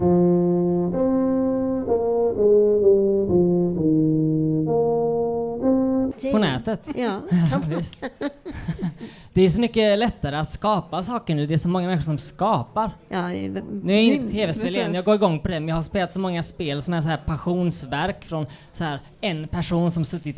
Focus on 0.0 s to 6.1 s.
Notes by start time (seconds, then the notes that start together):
0.00 F3
0.92 C4
1.87 A#3
2.37 G#3
2.81 G3
3.28 F3
3.75 D#3
4.66 A#3
5.62 C4